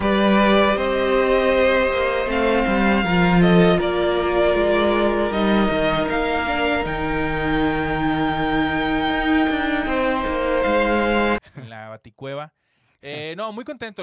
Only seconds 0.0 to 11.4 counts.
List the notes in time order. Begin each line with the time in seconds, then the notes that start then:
0.00 G3 G4 B4 D5
0.76 C4 C5 D#5
1.91 A#3
2.26 A3 C4 F5
2.67 G3
3.03 F3 F4 A#4
3.40 A4 D#5
3.77 A#3 A#4 D5
4.54 G#3
5.30 G3 D#4 D#5
5.70 D#3
6.09 A#3 F5
6.46 D4
6.83 D#3 D#4 G5
9.09 D#4
9.49 D4
9.86 C4 C5
10.26 A#3
10.62 G#3 F5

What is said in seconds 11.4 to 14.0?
En la baticueva. Eh, no, muy contento.